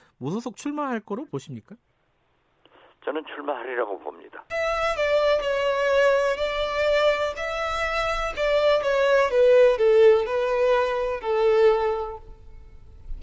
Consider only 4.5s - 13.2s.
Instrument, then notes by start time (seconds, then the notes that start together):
violin
4.50 E5
4.96 D5
5.41 C#5
6.37 D5
7.36 E5
8.36 D5
8.82 C#5
9.30 B4
9.77 A4
10.25 B4
11.20 A4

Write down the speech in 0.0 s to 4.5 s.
무소속 출마할 거로 보십니까? 저는 출마하리라고 봅니다.